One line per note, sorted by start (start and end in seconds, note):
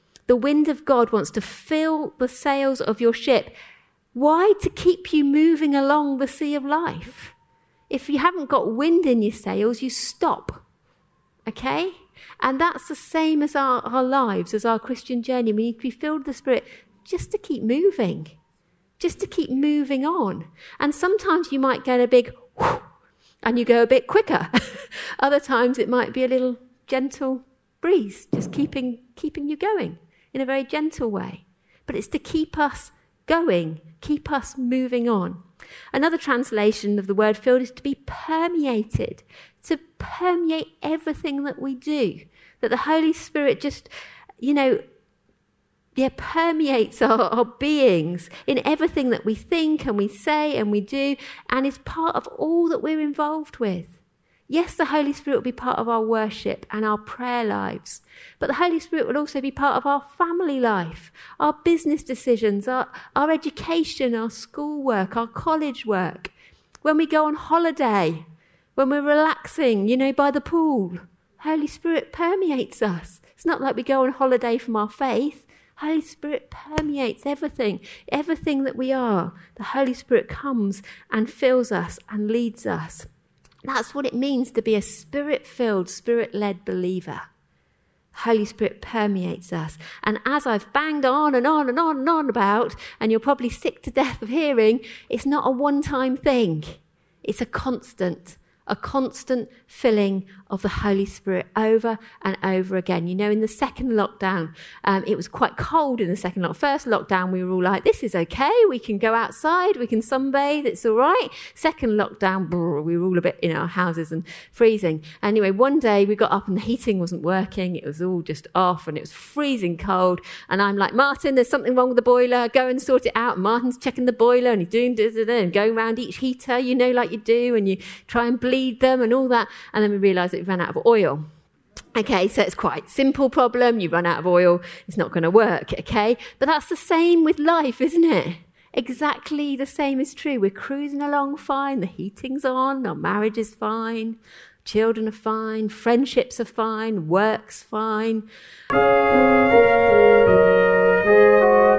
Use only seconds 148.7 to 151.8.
148.70 149.10 C#4
148.70 149.50 G#4
148.70 151.01 C#5
148.70 150.26 F5
149.12 149.51 C4
149.50 149.88 A#3
149.50 151.04 A#4
149.88 150.26 G#3
150.26 151.03 F#3
150.26 151.79 D#5
151.03 151.79 G#3
151.03 151.41 G#4
151.03 151.79 C5
151.41 151.79 F#4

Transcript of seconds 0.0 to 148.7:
The wind of God wants to fill the sails of your ship. Why? To keep you moving along the sea of life. If you haven't got wind in your sails, you stop. Okay? And that's the same as our, our lives, as our Christian journey. We need to be filled with the Spirit just to keep moving, just to keep moving on. And sometimes you might get a big whoosh, and you go a bit quicker. Other times it might be a little gentle breeze, just keeping, keeping you going in a very gentle way. But it's to keep us going, keep us moving on. Another translation of the word filled is to be permeated, to permeate everything that we do. That the Holy Spirit just, you know, yeah, permeates our, our beings in everything that we think and we say and we do, and is part of all that we're involved with. Yes, the Holy Spirit will be part of our worship and our prayer lives, but the Holy Spirit will also be part of our family life, our business decisions, our, our education, our schoolwork, our college work, when we go on holiday, when we're relaxing, you know, by the pool. Holy Spirit permeates us. It's not like we go on holiday from our faith. Holy Spirit permeates everything, everything that we are. The Holy Spirit comes and fills us and leads us. That's what it means to be a spirit filled, spirit led believer. Holy Spirit permeates us. And as I've banged on and on and on and on about, and you're probably sick to death of hearing, it's not a one time thing. It's a constant a constant filling of the Holy Spirit over and over again. You know, in the second lockdown, um, it was quite cold in the second lockdown. First lockdown, we were all like, this is okay. We can go outside. We can sunbathe. It's all right. Second lockdown, brr, we were all a bit in our houses and freezing. Anyway, one day we got up and the heating wasn't working. It was all just off and it was freezing cold. And I'm like, Martin, there's something wrong with the boiler. Go and sort it out. Martin's checking the boiler and he's doing da, da, da, and going around each heater, you know, like you do. And you try and bleed them and all that. And then we realized that we ran out of oil. Okay, so it's quite simple problem. You run out of oil, it's not going to work. Okay, but that's the same with life, isn't it? Exactly the same is true. We're cruising along fine, the heating's on, our marriage is fine, children are fine, friendships are fine, work's fine.